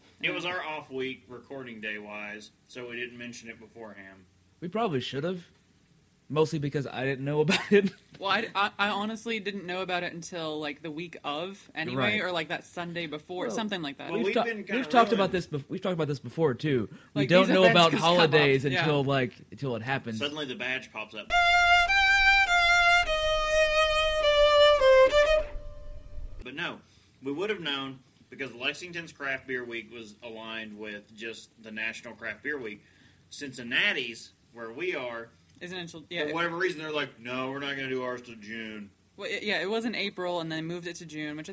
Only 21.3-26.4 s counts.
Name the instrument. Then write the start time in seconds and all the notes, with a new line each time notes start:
violin
21.30 F5
21.87 G5
22.46 F5
23.06 D#5
24.23 D5
24.79 C5
25.10 D5
25.25 D#5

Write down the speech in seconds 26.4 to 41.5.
But no, we would have known because Lexington's Craft Beer Week was aligned with just the National Craft Beer Week. Cincinnati's, where we are, Isn't it? until- for whatever reason, they're like, no, we're not going to do ours till June. Well, it- yeah, it was in April, and then moved it to June, which I